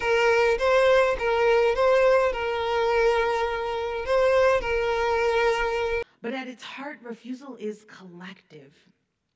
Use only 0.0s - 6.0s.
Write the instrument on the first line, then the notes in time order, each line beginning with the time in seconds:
violin
0.00 A#4
0.58 C5
1.19 A#4
1.75 C5
2.32 A#4
4.05 C5
4.60 A#4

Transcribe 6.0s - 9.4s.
but at its heart, refusal is collective